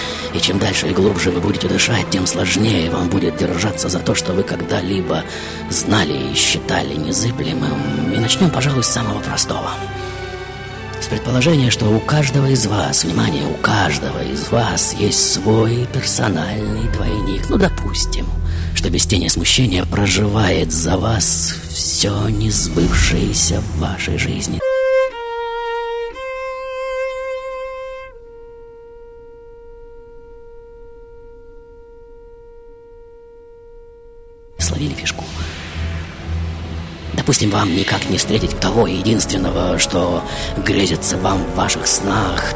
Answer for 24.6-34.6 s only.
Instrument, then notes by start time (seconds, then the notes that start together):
violin
24.60 C5
25.11 A#4
26.14 C5
28.10 A#4